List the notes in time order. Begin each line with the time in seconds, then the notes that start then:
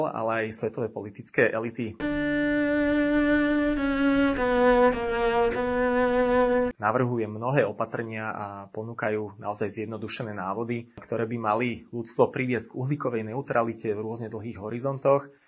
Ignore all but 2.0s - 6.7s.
2.00 D4
3.76 C#4
4.36 B3
4.93 A#3
5.54 B3